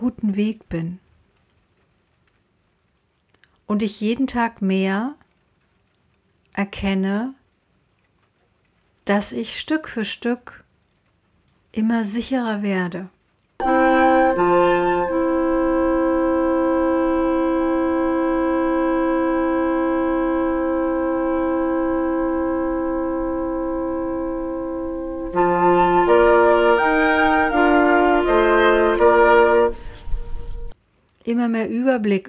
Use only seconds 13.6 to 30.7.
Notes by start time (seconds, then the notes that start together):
13.60 C4 E4 C5 G5
14.33 F3 F4 A5
15.07 C4 E4 G5
25.32 F3 F4 A5
26.06 A#3 A#4 D5
26.77 D#4 G5
27.49 D4 F4 F5
28.23 A3 C5 D#5
28.97 A#3 A#4 D5